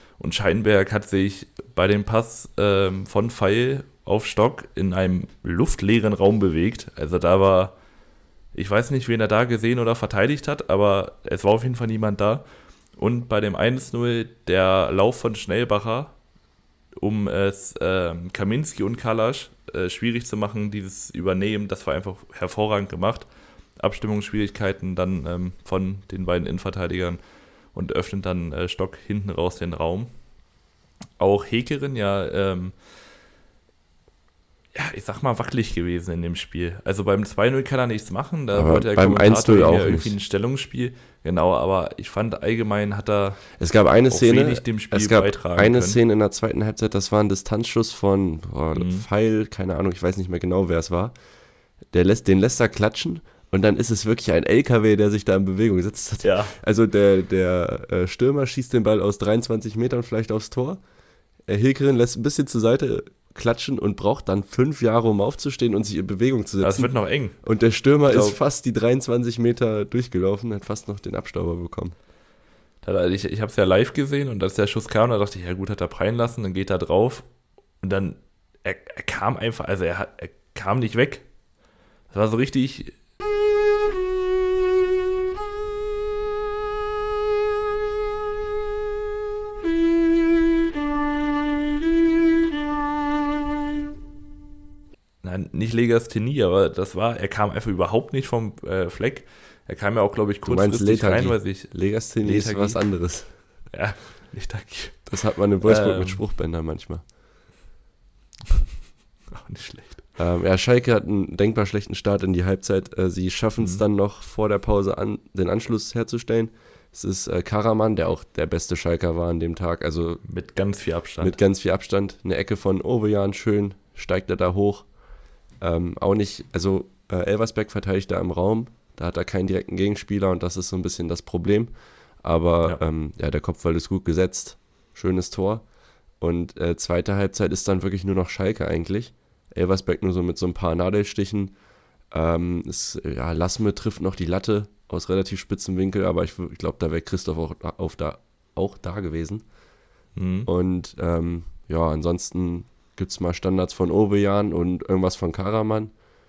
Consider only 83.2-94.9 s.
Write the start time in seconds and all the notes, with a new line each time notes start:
83.20 G#4
83.92 F#4
85.35 G#4
89.64 E4
90.74 D4
91.81 E4
92.51 D4